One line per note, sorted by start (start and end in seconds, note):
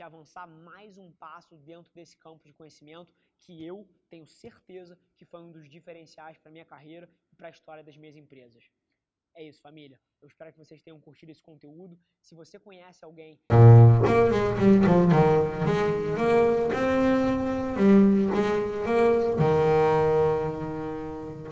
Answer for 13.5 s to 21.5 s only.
13.50 14.02 A#2
14.06 14.30 A#3
14.30 14.57 G#3
14.58 14.84 G3
14.86 15.11 F3
15.11 15.65 D#3
15.65 16.17 G#3
16.17 16.70 A#3
16.73 17.76 C4
17.76 18.30 G3
18.34 18.85 G#3
18.85 19.38 A#3
19.38 21.51 D#3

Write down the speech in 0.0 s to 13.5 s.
avançar mais um passo dentro desse campo de conhecimento que eu tenho certeza que foi um dos diferenciais para minha carreira e para a história das minhas empresas. É isso, família. Eu espero que vocês tenham curtido esse conteúdo. Se você conhece alguém